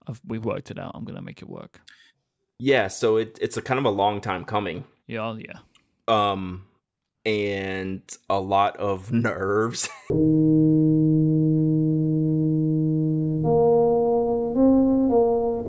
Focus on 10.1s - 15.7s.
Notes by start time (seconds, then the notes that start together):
10.10 D#3
13.43 A#3
14.54 C4
15.09 A#3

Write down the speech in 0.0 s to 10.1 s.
I've, we've worked it out. I'm gonna make it work. Yeah, so it, it's a kind of a long time coming. Yeah, oh, yeah. um and a lot of nerves